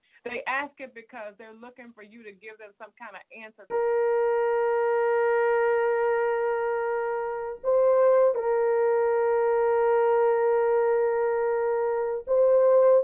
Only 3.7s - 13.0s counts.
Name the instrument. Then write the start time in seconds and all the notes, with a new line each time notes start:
horn
3.70 A#4
7.63 C5
8.34 A#4
12.27 C5